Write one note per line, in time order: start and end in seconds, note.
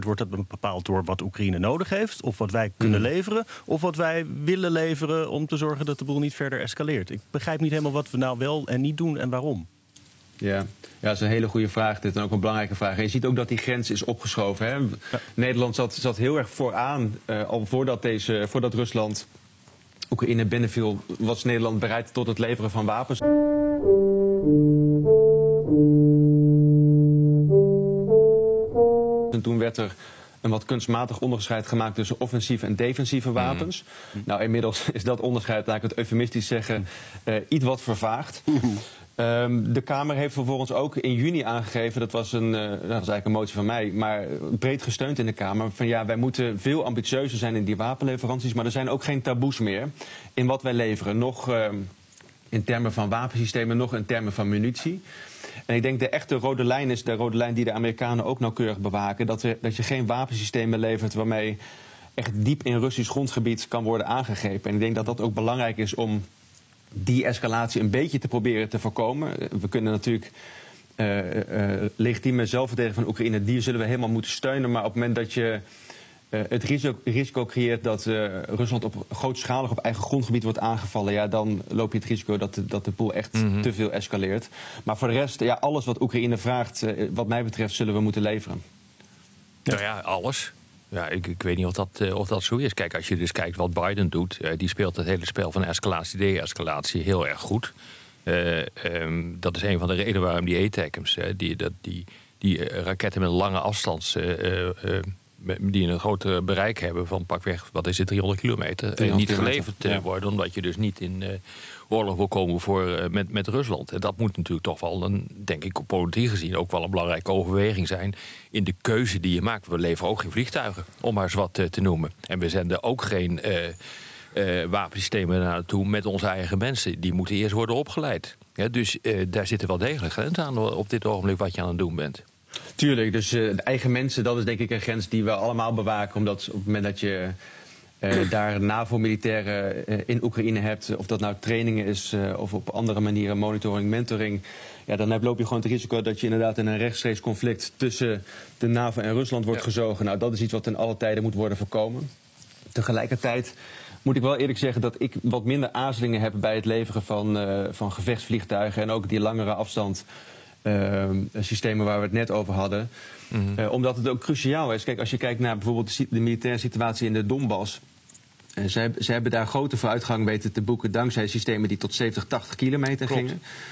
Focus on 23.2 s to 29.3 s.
23.21 23.82 D4
23.83 24.42 G3
24.42 25.04 D3
25.04 25.65 A3
25.67 27.48 D3
27.48 28.07 G3
28.07 28.68 A3
28.74 29.33 A#3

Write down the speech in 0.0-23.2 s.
Wordt dat bepaald door wat Oekraïne nodig heeft? Of wat wij kunnen leveren? Of wat wij willen leveren om te zorgen dat de boel niet verder escaleert? Ik begrijp niet helemaal wat we nou wel en niet doen en waarom. Ja. ja, dat is een hele goede vraag. Dit en ook een belangrijke vraag. En je ziet ook dat die grens is opgeschoven. Hè? Nederland zat, zat heel erg vooraan, uh, al voordat, deze, voordat Rusland Oekraïne binnenviel, was Nederland bereid tot het leveren van wapens.